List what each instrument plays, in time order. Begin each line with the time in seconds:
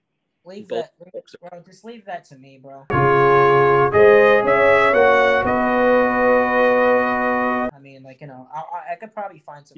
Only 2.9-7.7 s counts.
2.90 tuba C#3, trombone F4, horn G#4, trumpet C#5
3.91 tuba G#3, trombone G#4, horn C5, trumpet D#5
4.42 tuba C#4, horn C#5, trumpet E5
4.93 tuba A#3, trombone F#4, trumpet F#5
5.43 tuba B3, horn B4, trumpet D#5